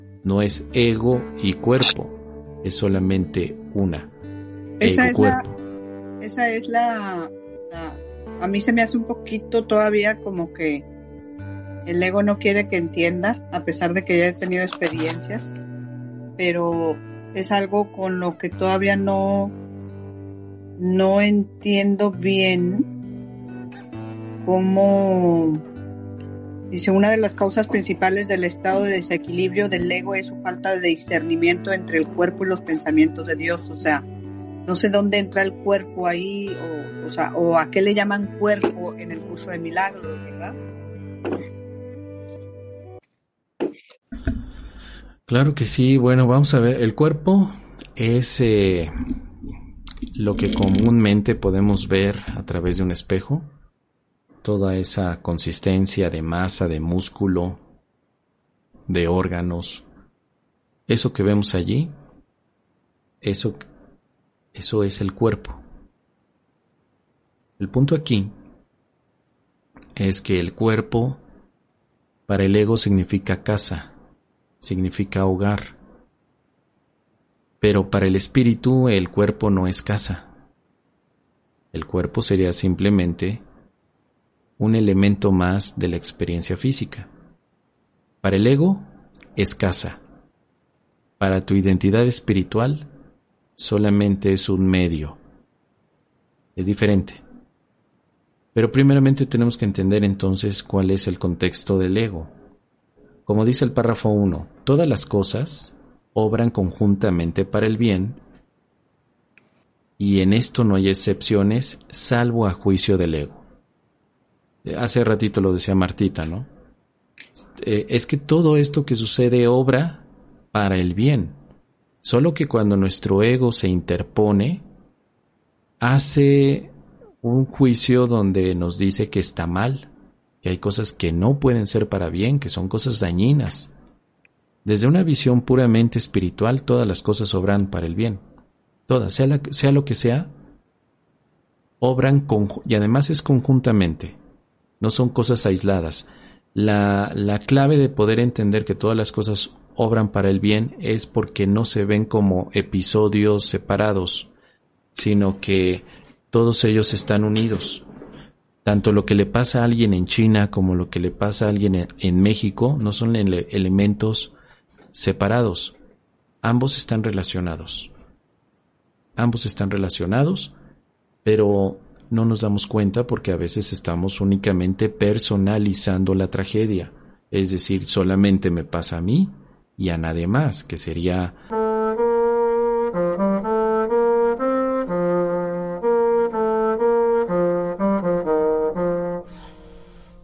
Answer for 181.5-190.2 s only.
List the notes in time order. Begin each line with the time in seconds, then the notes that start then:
181.50 A3
181.96 A#3
182.93 F3
183.16 G3
183.42 A3
183.88 A#3
184.38 C4
184.87 F3
185.81 A#3
186.31 A3
186.77 A#3
187.27 F3
187.78 G3
188.01 F3
188.23 D#3
188.74 F3